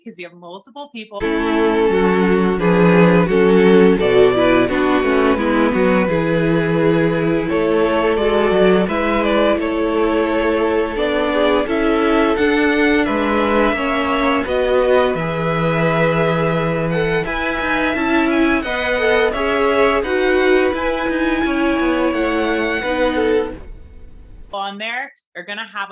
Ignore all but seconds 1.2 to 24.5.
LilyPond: <<
  \new Staff \with { instrumentName = "violin" } { \time 4/4 \tempo 4 = 86 a'2 b'4 a'4 | d''4 b'2.~ | b'4 cis''4 d''4 e''8 d''8 | cis''2 d''4 e''4 |
fis''4 e''2 dis''4 | e''2~ e''8 fis''8 gis''4 | a''8 gis''8 fis''4 e''4 fis''4 | gis''2 fis''2 | }
  \new Staff \with { instrumentName = "violin" } { \time 4/4 e'4 fis'4 gis'4 fis'4 | a'8 b'8 fis'4 e'8 fis'8 gis'4~ | gis'4 a'2 b'4 | a'2~ a'8 gis'8 a'4~ |
a'4 b'4 cis''4 b'4~ | b'2. e''4~ | e''4 dis''4 cis''4 b'4~ | b'4 cis''2 b'8 a'8 | }
  \new Staff \with { instrumentName = "viola" } { \time 4/4 cis'2 d'4 cis'4 | fis'8 e'8 d'8 cis'8 b4 e'4~ | e'2 fis'4 e'4~ | e'2 d'4 e'4 |
d'2 cis'4 fis'4 | gis'2~ gis'8 a'8 b'4 | e'4 b'8 a'8 gis'4 fis'4 | e'2. dis'4 | }
  \new Staff \with { instrumentName = "cello" } { \time 4/4 a4 fis4 f4 fis4 | b,4 b8 a8 gis8 fis8 e4~ | e4 a4 gis8 fis8 gis4 | a2 b4 cis'4 |
d'4 gis4 ais4 b4 | e2. e'8 dis'8 | cis'4 b4 cis'4 dis'4 | e'8 dis'8 cis'8 b8 a4 b4 | }
>>